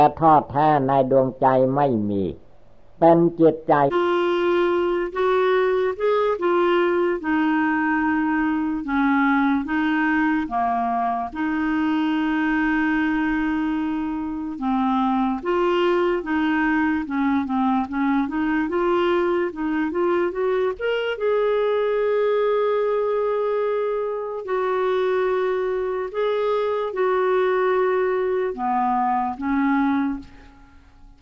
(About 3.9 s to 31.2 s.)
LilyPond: \new Staff \with { instrumentName = "clarinet" } { \time 4/4 \tempo 4 = 73 f'4. fis'4 gis'8 f'4 | dis'2 cis'4 dis'4 | ais4 dis'2.~ | dis'4 c'4 f'4 dis'4 |
cis'8 c'8 cis'8 dis'8 f'4 dis'8 f'8 | fis'8 ais'8 gis'2.~ | gis'4 fis'2 gis'4 | fis'2 b4 cis'4 | }